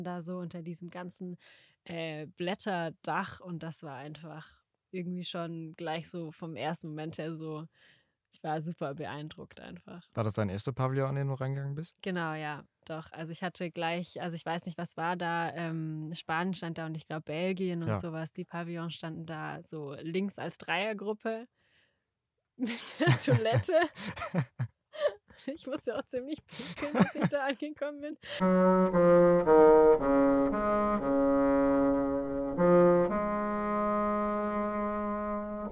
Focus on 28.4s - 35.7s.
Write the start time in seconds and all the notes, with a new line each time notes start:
28.40 F#3
28.92 F3
29.44 D#3
29.98 C#3
30.51 G#3
30.99 C#3
32.56 F3
33.08 G#3